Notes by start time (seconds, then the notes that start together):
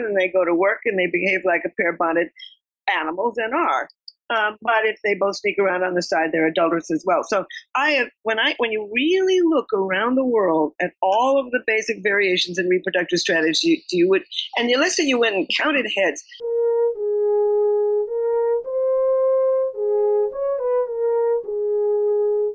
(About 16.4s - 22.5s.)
16.40 A#4
16.95 G#4
18.07 A#4
18.64 C5
19.74 G#4
20.32 C#5
20.59 B4
20.87 A#4
21.44 G#4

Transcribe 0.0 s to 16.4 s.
and they go to work and they behave like a pair bonded animals and are. Um, but if they both sneak around on the side, they're adulterous as well. So I have when I when you really look around the world at all of the basic variations in reproductive strategy, you would and you listen, you went and counted heads.